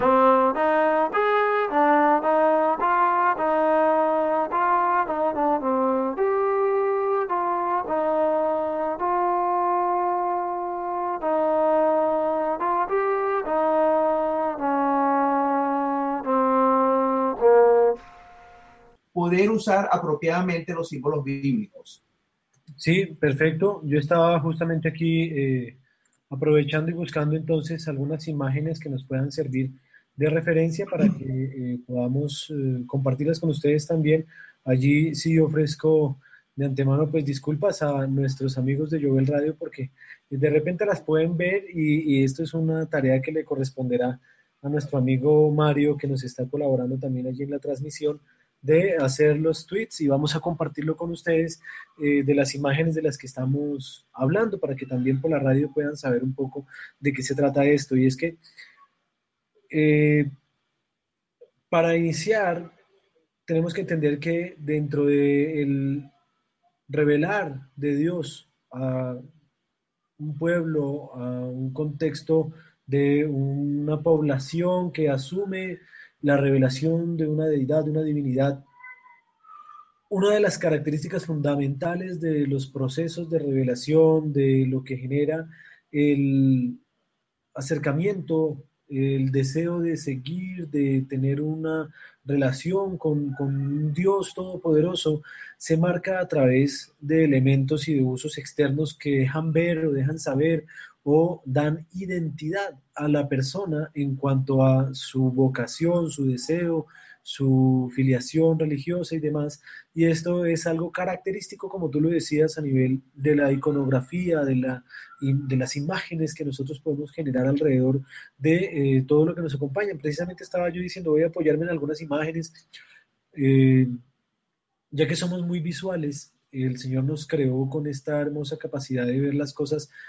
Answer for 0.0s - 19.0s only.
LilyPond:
\new Staff \with { instrumentName = "trombone" } { \time 4/4 \tempo 4 = 107 c'4 dis'4 gis'4 d'4 | dis'4 f'4 dis'2 | f'4 dis'8 d'8 c'4 g'4~ | g'4 f'4 dis'2 |
f'1 | dis'2~ dis'8 f'8 g'4 | dis'2 cis'2~ | cis'4 c'2 ais4 | }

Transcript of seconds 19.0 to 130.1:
poder usar apropiadamente los símbolos bíblicos. Sí, perfecto. Yo estaba justamente aquí eh, aprovechando y buscando entonces algunas imágenes que nos puedan servir de referencia para que eh, podamos eh, compartirlas con ustedes también. Allí sí ofrezco de antemano pues disculpas a nuestros amigos de Jovel Radio porque de repente las pueden ver y, y esto es una tarea que le corresponderá a nuestro amigo Mario que nos está colaborando también allí en la transmisión de hacer los tweets y vamos a compartirlo con ustedes eh, de las imágenes de las que estamos hablando para que también por la radio puedan saber un poco de qué se trata esto. Y es que eh, para iniciar tenemos que entender que dentro de el revelar de Dios a un pueblo, a un contexto de una población que asume la revelación de una deidad, de una divinidad. Una de las características fundamentales de los procesos de revelación, de lo que genera el acercamiento, el deseo de seguir, de tener una relación con, con un Dios todopoderoso, se marca a través de elementos y de usos externos que dejan ver o dejan saber o dan identidad a la persona en cuanto a su vocación, su deseo, su filiación religiosa y demás. Y esto es algo característico, como tú lo decías, a nivel de la iconografía, de, la, de las imágenes que nosotros podemos generar alrededor de eh, todo lo que nos acompaña. Precisamente estaba yo diciendo, voy a apoyarme en algunas imágenes, eh, ya que somos muy visuales. El Señor nos creó con esta hermosa capacidad de ver las cosas